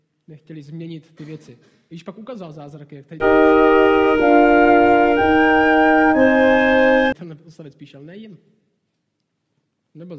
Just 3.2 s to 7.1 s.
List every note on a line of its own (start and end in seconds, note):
3.20 4.19 D#4
3.20 4.17 G4
3.20 6.14 A#4
3.20 4.18 D#5
4.19 5.18 D4
4.19 5.17 F4
4.19 5.16 F5
5.16 6.14 D#4
5.16 7.12 D#4
5.16 6.13 G5
6.13 7.12 C4
6.13 7.12 C5
6.13 7.11 G#5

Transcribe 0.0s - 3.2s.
nechtěli změnit ty věci. Když pak ukázal zázrak, jak tady